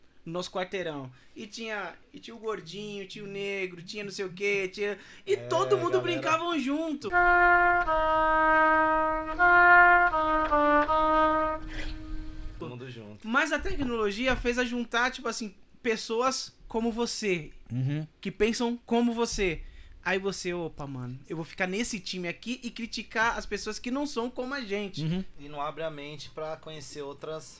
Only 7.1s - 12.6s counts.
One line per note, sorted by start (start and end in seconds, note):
7.10 7.85 F4
7.85 9.35 D#4
9.38 10.10 F4
10.10 10.48 D#4
10.49 10.85 D4
10.85 11.60 D#4